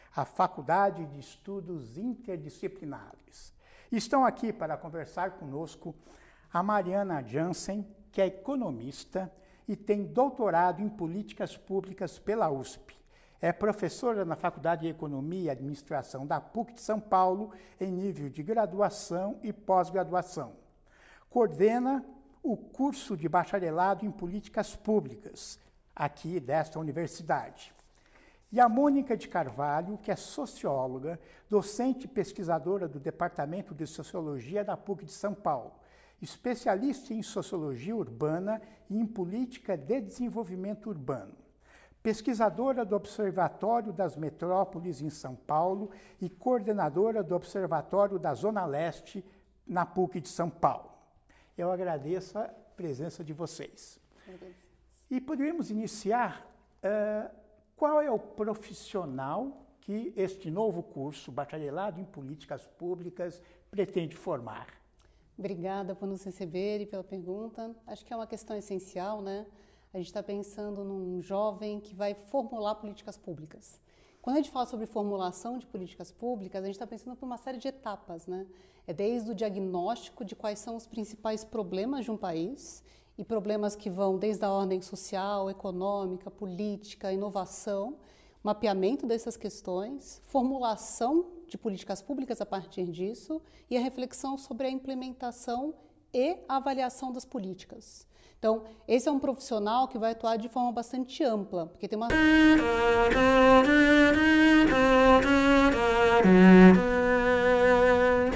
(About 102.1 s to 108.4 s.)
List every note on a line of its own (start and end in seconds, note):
102.10 102.58 D#4
102.58 103.11 A#3
103.14 103.65 C4
103.65 104.14 D4
104.14 104.66 D#4
104.70 105.23 C4
105.23 105.72 C#4
105.72 106.23 A#3
106.23 106.75 F#3
106.75 108.31 B3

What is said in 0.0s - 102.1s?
a Faculdade de Estudos Interdisciplinares. Estão aqui para conversar conosco a Mariana Jansen, que é economista e tem doutorado em políticas públicas pela USP. É professora na Faculdade de Economia e Administração da PUC de São Paulo, em nível de graduação e pós-graduação. Coordena o curso de bacharelado em políticas públicas, aqui desta universidade. E a Mônica de Carvalho, que é socióloga, docente e pesquisadora do Departamento de Sociologia da PUC de São Paulo, especialista em sociologia urbana e em política de desenvolvimento urbano pesquisadora do Observatório das Metrópoles em São Paulo e coordenadora do Observatório da Zona Leste na PUC de São Paulo. Eu agradeço a presença de vocês. E poderíamos iniciar uh, qual é o profissional que este novo curso, Bacharelado em Políticas Públicas, pretende formar? Obrigada por nos receber e pela pergunta. Acho que é uma questão essencial, né? A gente está pensando num jovem que vai formular políticas públicas. Quando a gente fala sobre formulação de políticas públicas, a gente está pensando por uma série de etapas, né? É desde o diagnóstico de quais são os principais problemas de um país e problemas que vão desde a ordem social, econômica, política, inovação, mapeamento dessas questões, formulação de políticas públicas a partir disso e a reflexão sobre a implementação e avaliação das políticas. Então, esse é um profissional que vai atuar de forma bastante ampla, porque tem uma